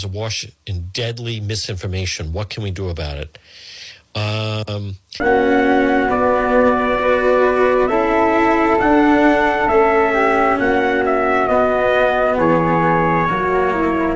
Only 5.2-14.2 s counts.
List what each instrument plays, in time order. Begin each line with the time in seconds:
5.20 tuba A#3, cello C#4, flute F#4, trumpet F#5
6.08 cello B3, tuba B3, trumpet D5
6.98 cello F#4, flute B4
7.87 tuba C#4, cello E4, flute A4, trumpet E5
8.79 cello D4, tuba D4, trumpet F#5
9.66 tuba A3, cello C#4, trumpet E5
10.13 flute G4
10.58 tuba A#3, flute F#4, trumpet F#5
11.05 trumpet E5
11.47 cello B3, tuba B3, trumpet D#5
12.37 tuba E3, flute G#4, trumpet C#5
13.27 tuba F#3, cello A#3, flute F#4
13.73 flute E4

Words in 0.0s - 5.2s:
awash in deadly misinformation. What can we do about it? Um,